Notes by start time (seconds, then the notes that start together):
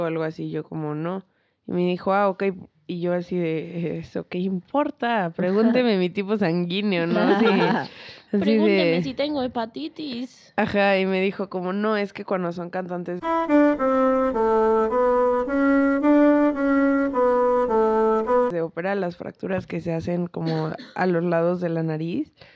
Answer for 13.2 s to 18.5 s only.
13.22 E4
13.48 D4
13.78 C4
14.33 A3
14.89 B3
15.46 C#4
16.01 D4
16.53 C#4
17.12 B3
17.67 A3
18.25 B3